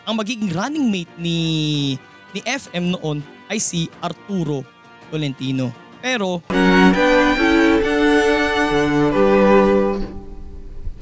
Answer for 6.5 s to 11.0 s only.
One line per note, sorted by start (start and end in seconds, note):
6.50 6.93 F#3
6.50 6.94 C#4
6.50 6.93 A#4
6.50 6.93 F#5
6.93 7.36 B3
6.93 7.38 D4
6.93 7.37 B4
6.93 7.80 G5
7.36 7.80 C#4
7.36 7.82 E4
7.36 9.11 A4
7.82 9.99 D4
7.82 8.69 D4
7.82 9.10 F#5
8.70 9.14 D3
9.10 10.01 G3
9.10 9.98 G4
9.10 9.97 B4